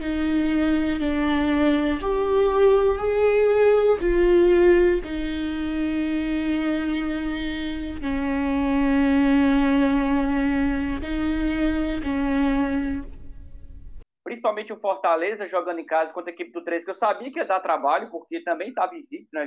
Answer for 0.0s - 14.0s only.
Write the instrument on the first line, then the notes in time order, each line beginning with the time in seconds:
viola
0.00 D#4
1.00 D4
2.01 G4
2.98 G#4
4.00 F4
5.04 D#4
8.01 C#4
11.01 D#4
12.02 C#4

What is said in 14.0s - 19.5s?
Principalmente o Fortaleza jogando em casa contra a equipe do 3, que eu sabia que ia dar trabalho, porque também estava invicto, né?